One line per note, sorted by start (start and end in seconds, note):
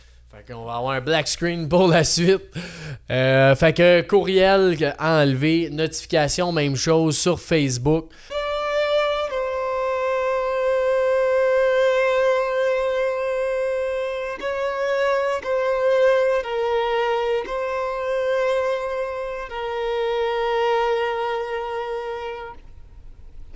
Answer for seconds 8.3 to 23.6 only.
8.30 9.30 D5
9.30 14.38 C5
14.40 15.42 C#5
15.43 16.43 C5
16.43 17.44 A#4
17.46 19.49 C5
19.49 22.54 A#4